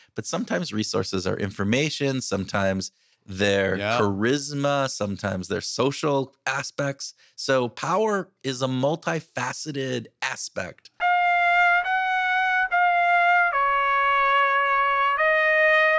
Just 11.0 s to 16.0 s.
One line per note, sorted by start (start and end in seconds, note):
11.00 11.83 F5
11.84 12.67 F#5
12.70 13.52 F5
13.52 15.17 C#5
15.17 15.99 D#5